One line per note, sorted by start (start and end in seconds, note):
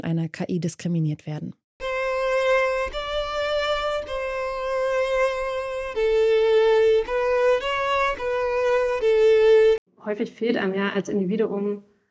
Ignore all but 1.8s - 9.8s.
1.80 2.90 C5
2.92 4.02 D5
4.07 5.94 C5
5.94 7.04 A4
7.06 7.60 B4
7.60 8.15 C#5
8.18 9.00 B4
9.00 9.78 A4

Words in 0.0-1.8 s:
einer KI diskriminiert werden